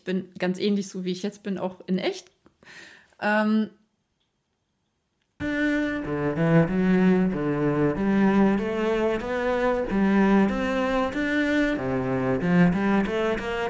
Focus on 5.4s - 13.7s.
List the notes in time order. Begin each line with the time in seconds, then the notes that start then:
5.40 D4
6.05 D3
6.36 E3
6.68 F#3
7.33 D3
7.96 G3
8.58 A3
9.20 B3
9.91 G3
10.49 C4
11.13 D4
11.77 C3
12.41 F3
12.73 G3
13.06 A3
13.38 A#3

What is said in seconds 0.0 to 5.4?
bin ganz ähnlich so wie ich jetzt bin, auch in echt. Ähm,